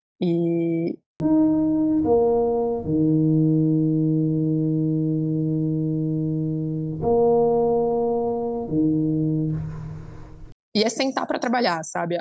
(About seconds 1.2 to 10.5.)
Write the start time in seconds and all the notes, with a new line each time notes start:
1.20 D#4
2.04 A#3
2.84 D#3
7.02 A#3
8.68 D#3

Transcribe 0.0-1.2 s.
e,